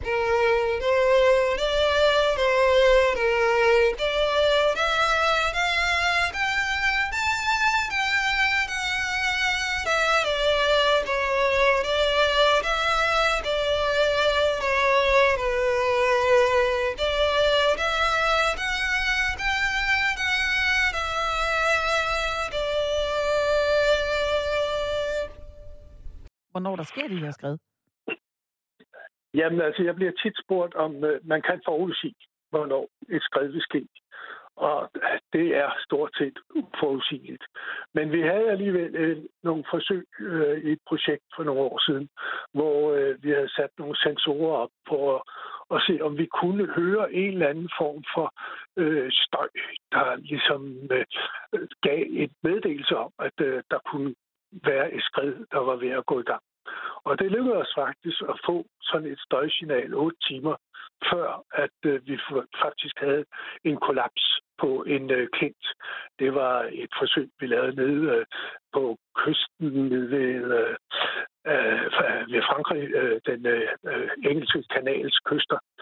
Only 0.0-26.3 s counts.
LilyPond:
\new Staff \with { instrumentName = "violin" } { \time 4/4 \tempo 4 = 76 ais'4 c''4 d''4 c''4 | ais'4 d''4 e''4 f''4 | g''4 a''4 g''4 fis''4~ | fis''8 e''8 d''4 cis''4 d''4 |
e''4 d''4. cis''4 b'8~ | b'4. d''4 e''4 fis''8~ | fis''8 g''4 fis''4 e''4.~ | e''8 d''2.~ d''8 | }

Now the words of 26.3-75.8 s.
hvornår der sker de her skred? Jamen altså, jeg bliver tit spurgt, om øh, man kan forudsige, hvornår et skred vil ske. Og øh, det er stort set uforudsigeligt. Men vi havde alligevel øh, nogle forsøg øh, i et projekt for nogle år siden, hvor øh, vi havde sat nogle sensorer op på at, at se, om vi kunne høre en eller anden form for øh, støj, der ligesom øh, gav et meddelelse om, at øh, der kunne være et skred, der var ved at gå i gang. Og det lykkedes os faktisk at få sådan et støjsignal 8 timer før, at øh, vi faktisk havde en kollaps på en øh, klint. Det var et forsøg, vi lavede nede øh, på kysten ved, øh, øh, ved Frankrig, øh, den øh, øh, engelske kanals kyster,